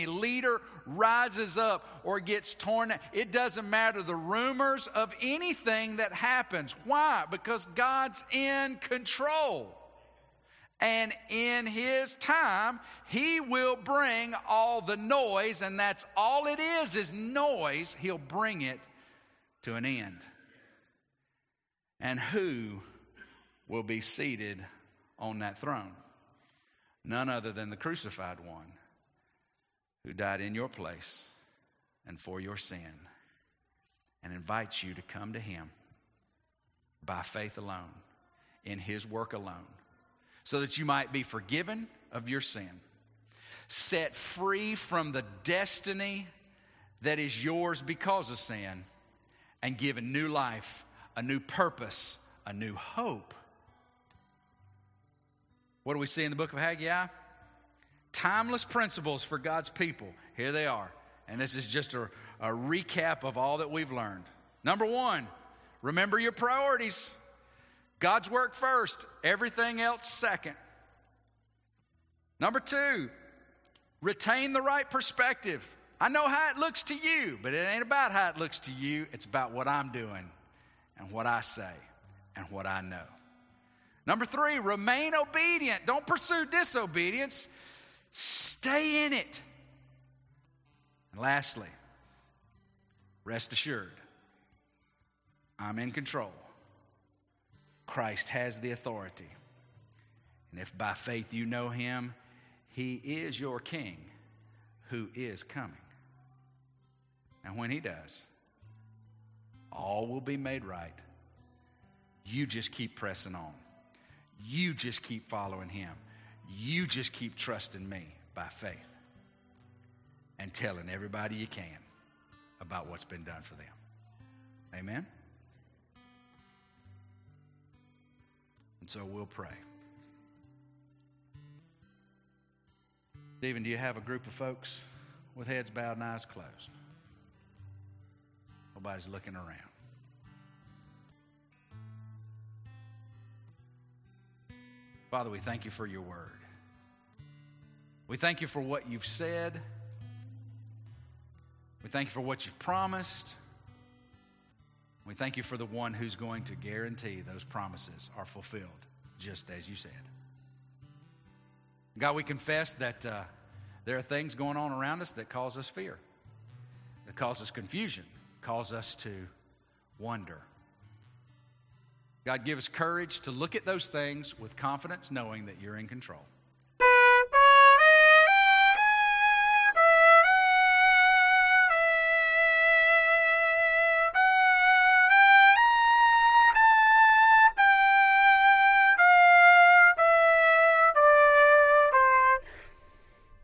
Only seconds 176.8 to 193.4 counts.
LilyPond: \new Staff \with { instrumentName = "trumpet" } { \time 4/4 \tempo 4 = 123 b'4 cis''4 dis''4 g''4 | gis''2 e''4 fis''4~ | fis''2 e''2~ | e''2. fis''4~ |
fis''4 g''4 ais''2 | a''2 g''2~ | g''4 f''2 e''4~ | e''4 d''2 c''4 | }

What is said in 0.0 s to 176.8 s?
leader rises up or gets torn. It doesn't matter the rumors of anything that happens. Why? Because God's in control. And in his time, he will bring all the noise, and that's all it is, is noise. He'll bring it to an end. And who will be seated on that throne? None other than the crucified one who died in your place and for your sin and invites you to come to him by faith alone, in his work alone so that you might be forgiven of your sin, set free from the destiny that is yours because of sin, and given new life, a new purpose, a new hope. What do we see in the book of Haggai? Timeless principles for God's people. Here they are. And this is just a, a recap of all that we've learned. Number one, remember your priorities. God's work first, everything else second. Number two, retain the right perspective. I know how it looks to you, but it ain't about how it looks to you. It's about what I'm doing and what I say and what I know. Number three, remain obedient. Don't pursue disobedience. Stay in it. And lastly, rest assured, I'm in control. Christ has the authority. And if by faith you know him, he is your king who is coming. And when he does, all will be made right. You just keep pressing on. You just keep following him. You just keep trusting me by faith and telling everybody you can about what's been done for them. Amen? And so we'll pray. Stephen, do you have a group of folks with heads bowed and eyes closed? Nobody's looking around. Father, we thank you for your word. We thank you for what you've said. We thank you for what you've promised. We thank you for the one who's going to guarantee those promises are fulfilled, just as you said. God, we confess that uh, there are things going on around us that cause us fear, that cause us confusion, cause us to wonder. God, give us courage to look at those things with confidence, knowing that you're in control.